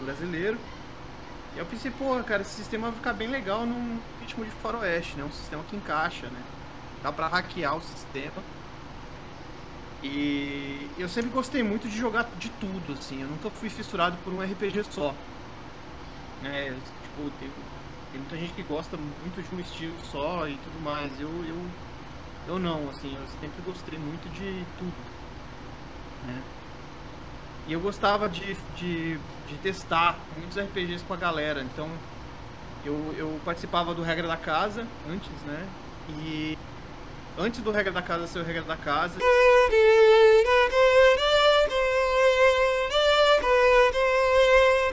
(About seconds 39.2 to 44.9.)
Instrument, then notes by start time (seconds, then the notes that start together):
violin
39.20 B4
39.70 A4
40.44 B4
40.71 C5
41.16 D5
41.69 C5
42.90 D5
43.42 B4
43.92 C5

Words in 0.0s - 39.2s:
brasileiro. E eu pensei, pô, cara, esse sistema vai ficar bem legal num ritmo de faroeste, né? Um sistema que encaixa, né? Dá pra hackear o sistema. E eu sempre gostei muito de jogar de tudo, assim. Eu nunca fui fissurado por um RPG só. Né? Tipo, tem, tem muita gente que gosta muito de um estilo só e tudo mais. Eu, eu, eu não, assim. Eu sempre gostei muito de tudo. Né? E eu gostava de, de, de testar muitos RPGs com a galera. Então, eu, eu participava do Regra da Casa antes, né? E antes do Regra da Casa ser o Regra da Casa,